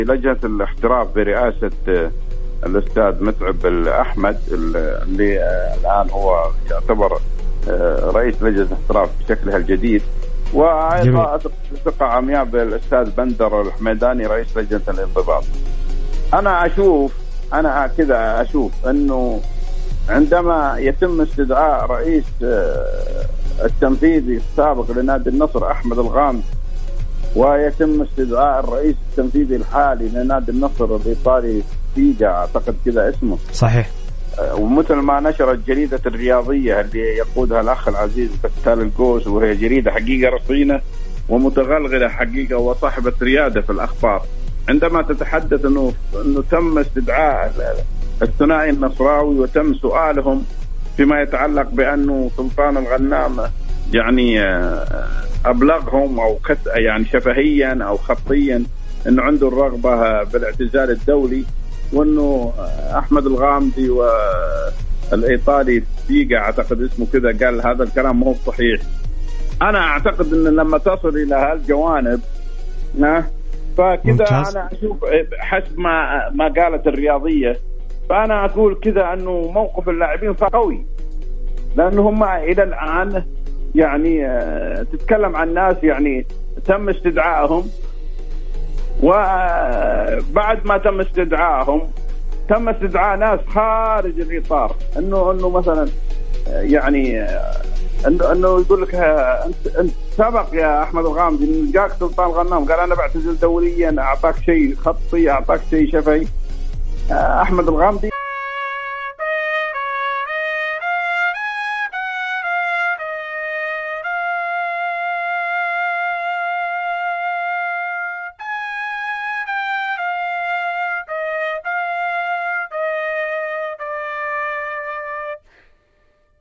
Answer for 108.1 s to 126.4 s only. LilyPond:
\new Staff \with { instrumentName = "trumpet" } { \time 4/4 \tempo 4 = 111 cis''2 dis''4 cis''4 | dis''4 f''4 gis''4 fis''4 | f''4 dis''2 f''4~ | f''1~ |
f''2. gis''4~ | gis''4 g''4 f''2 | dis''4 f''2 dis''4~ | dis''4 d''2. | }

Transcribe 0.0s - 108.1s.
لجنة الاحتراف برئاسة آه، الأستاذ متعب الأحمد اللي آه، الآن هو يعتبر آه، رئيس لجنة الاحتراف بشكلها الجديد. وأيضا اثق ثقه عمياء بالأستاذ بندر الحميداني رئيس لجنة الانضباط. أنا أشوف أنا كذا أشوف إنه عندما يتم استدعاء رئيس التنفيذي السابق لنادي النصر أحمد الغامدي ويتم استدعاء الرئيس التنفيذي الحالي لنادي النصر الإيطالي فيجا أعتقد كذا اسمه. صحيح. آه، ومثل ما نشرت جريدة الرياضية اللي يقودها الأخ العزيز بتال القوس وهي جريدة حقيقة رصينة ومتغلغلة حقيقة وصاحبة ريادة في الأخبار. عندما تتحدث أنه أنه تم استدعاء الثنائي النصراوي وتم سؤالهم فيما يتعلق بأنه سلطان الغنام يعني آه، أبلغهم أو كت يعني شفهيا أو خطيا أنه عنده الرغبة بالاعتزال الدولي وإنه أحمد الغامدي والإيطالي فيجا أعتقد اسمه كذا قال هذا الكلام مو صحيح أنا أعتقد إن لما تصل إلى هالجوانب ها فكذا. أنا أشوف حسب ما ما قالت الرياضية فأنا أقول كذا أنه موقف اللاعبين صار قوي. لأنه هم إلى الآن يعني آه، تتكلم عن ناس يعني تم استدعائهم. وبعد ما تم استدعائهم تم استدعاء ناس خارج الإطار. إنه إنه مثلا يعني إنه إنه يقول لك أنت أنت سبق يا أحمد الغامدي جاك سلطان غنام قال أنا بعتزل دوليا أعطاك شيء خطي أعطاك شيء شفهي. أحمد الغامدي